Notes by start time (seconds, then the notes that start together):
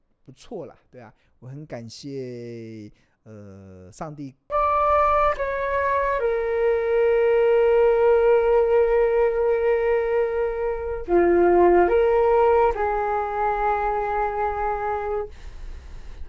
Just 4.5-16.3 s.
4.50 D5
5.37 C#5
6.19 A#4
11.07 F4
11.88 A#4
12.75 G#4